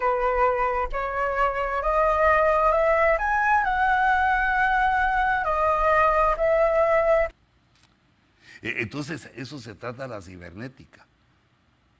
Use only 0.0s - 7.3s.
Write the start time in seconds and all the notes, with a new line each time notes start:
0.00 B4
0.92 C#5
1.82 D#5
2.71 E5
3.18 G#5
3.64 F#5
5.44 D#5
6.37 E5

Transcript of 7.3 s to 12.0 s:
Entonces, eso se trata de la cibernética.